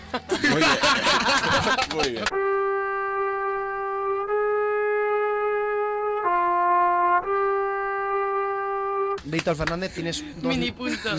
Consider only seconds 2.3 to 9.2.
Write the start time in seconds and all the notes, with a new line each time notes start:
2.31 G4
4.27 G#4
6.23 F4
7.22 G4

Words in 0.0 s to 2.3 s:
Muy bien. Muy bien.